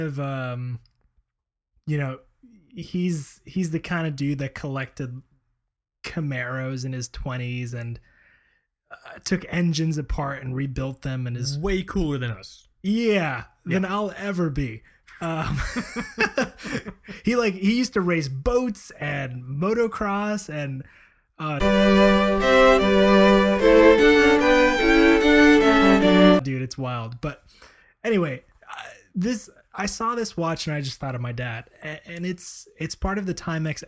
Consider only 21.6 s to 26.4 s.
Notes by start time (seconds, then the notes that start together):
21.60 G3 G4 B4 D5
22.40 C4 C5 E5
22.78 G3 B4 D5
23.57 A3 E4 A4 C5
23.98 D4 F#5
24.18 C#4
24.39 B3 B4 G5
24.76 C#4 E4 A4
25.20 D4 F#5
25.60 A3 C#4 E5
25.80 G3
25.99 F#3 D4 D5